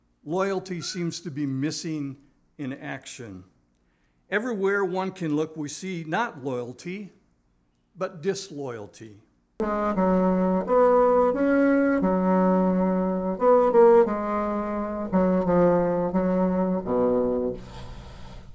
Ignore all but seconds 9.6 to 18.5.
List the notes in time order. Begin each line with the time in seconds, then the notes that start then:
9.60 G#3
9.95 F#3
10.66 B3
11.33 C#4
12.01 F#3
13.38 B3
13.72 A#3
14.05 G#3
15.12 F#3
15.44 F3
16.12 F#3
16.84 B2